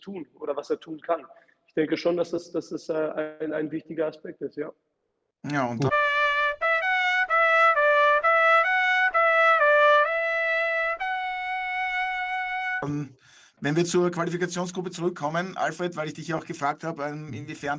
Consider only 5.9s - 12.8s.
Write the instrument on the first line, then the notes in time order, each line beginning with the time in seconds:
trumpet
5.90 D5
6.61 E5
6.81 F#5
7.28 E5
7.75 D5
8.22 E5
8.63 F#5
9.13 E5
9.59 D5
10.04 E5
10.99 F#5